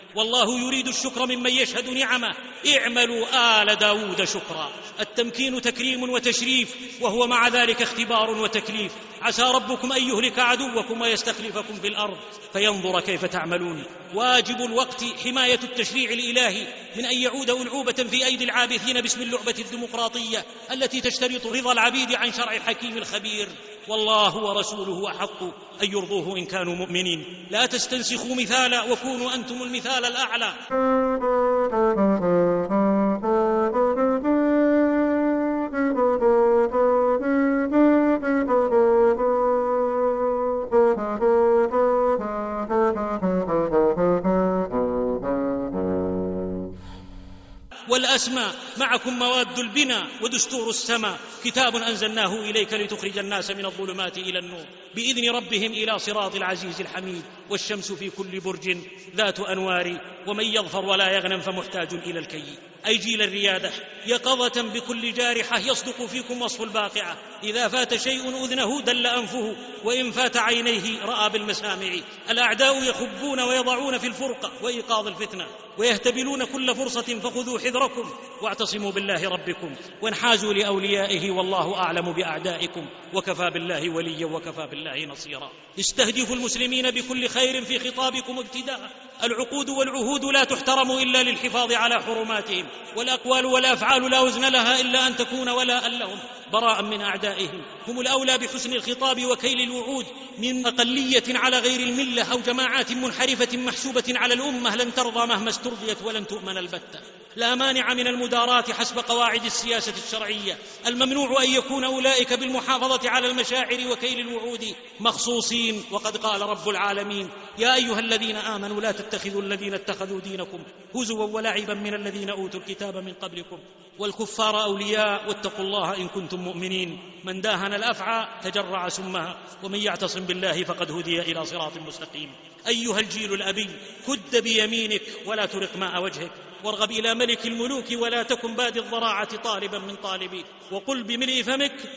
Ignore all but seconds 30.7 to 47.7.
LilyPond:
\new Staff \with { instrumentName = "bassoon" } { \time 4/4 \tempo 4 = 120 c'4 b4 a8 g8 f4 | g4 a4 b8 c'8 d'4~ | d'2 cis'8 b8 ais4 | b4 cis'4 d'4 cis'8 b8 |
ais4 b2. | ais8 gis8 ais4 b4 gis4 | a8 gis8 fis8 e8 dis8 f8 fis4 | b,4 cis4 fis,2 | }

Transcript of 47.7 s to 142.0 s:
والأسمى معكم مواد البناء ودستور السماء. كتاب أنزلناه إليك لتخرج الناس من الظلمات إلى النور. بإذن ربهم إلى صراط العزيز الحميد والشمس في كل برج ذات أنوار ومن يظفر ولا يغنم فمحتاج إلى الكي أي جيل الريادة يقظة بكل جارحة يصدق فيكم وصف الباقعة. إذا فات شيء أذنه دل أنفه وإن فات عينيه رأى بالمسامع. الأعداء يخبون ويضعون في الفرقة وإيقاظ الفتنة. ويهتبلون كل فرصة فخذوا حذركم واعتصموا بالله ربكم وانحازوا لأوليائه والله أعلم بأعدائكم وكفى بالله وليا وكفى بالله نصيرا. استهدفوا المسلمين بكل خير في خطابكم ابتداء. العقود والعهود لا تحترم إلا للحفاظ على حرماتهم والأقوال والافعال لا وزن لها إلا أن تكون ولاء لهم. براء من أعدائهم. هم الأولى بحسن الخطاب وكيل الوعود من أقلية على غير الملة أو جماعات منحرفة محسوبة على الأمة. لن ترضى مهما استرضيت ولن تؤمن البتة. لا مانع من المداراة حسب قواعد السياسة الشرعية. الممنوع أن يكون أولئك بالمحافظة على المشاعر وكيل الوعود مخصوصين. وقد قال رب العالمين يا أيها الذين آمنوا لا تتخذوا الذين اتخذوا دينكم هزوا ولعبا من الذين أوتوا الكتاب من قبلكم والكفار أولياء واتقوا الله إن كنتم مؤمنين من داهن الأفعى تجرع سمها ومن يعتصم بالله فقد هدي إلى صراط مستقيم أيها الجيل الأبي كد بيمينك ولا ترق ماء وجهك وارغب إلى ملك الملوك ولا تكن باد الضراعة طالبا من طالبي وقل بملء فمك